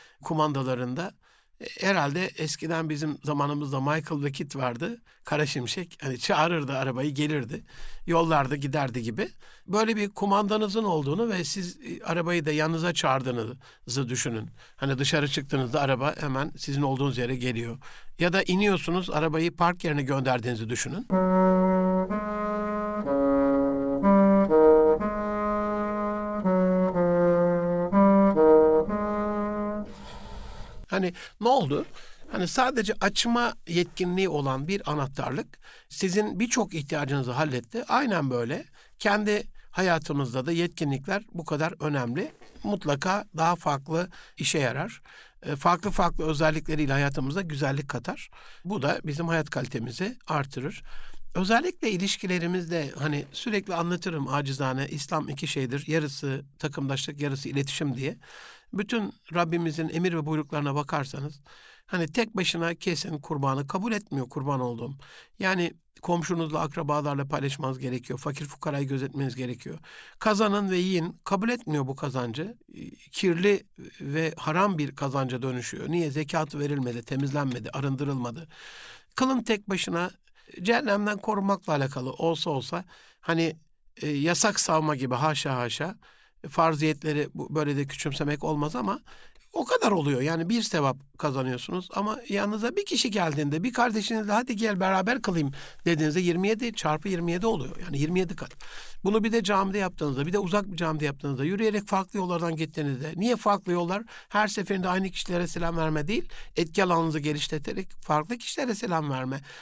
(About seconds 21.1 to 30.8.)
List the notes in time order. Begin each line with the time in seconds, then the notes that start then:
21.10 F#3
22.09 G#3
23.04 C#3
24.01 G3
24.47 D#3
24.99 G#3
26.43 F#3
26.92 F3
27.91 G3
28.34 D#3
28.87 G#3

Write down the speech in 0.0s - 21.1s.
kumandalarında herhalde eskiden bizim zamanımızda Michael ve Kit vardı. Kara Şimşek. Hani çağırırdı arabayı gelirdi. Yollarda giderdi gibi. Böyle bir kumandanızın olduğunu ve siz e, arabayı da yanınıza çağırdığınızı düşünün. Hani dışarı çıktığınızda araba hemen sizin olduğunuz yere geliyor. Ya da iniyorsunuz arabayı park yerine gönderdiğinizi düşünün.